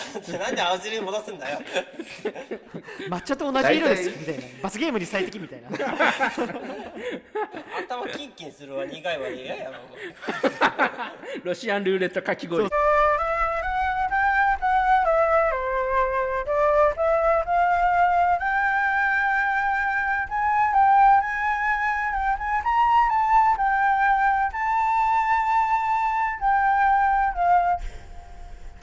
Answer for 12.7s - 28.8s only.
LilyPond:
\new Staff \with { instrumentName = "flute" } { \time 4/4 \tempo 4 = 127 d''4 e''4 fis''4 g''4 | fis''4 e''4 c''2 | d''4 e''4 f''2 | g''1 |
gis''4 g''4 gis''2 | g''8 gis''8 ais''4 a''4 g''4~ | g''4 a''2.~ | a''4 g''2 f''4 | }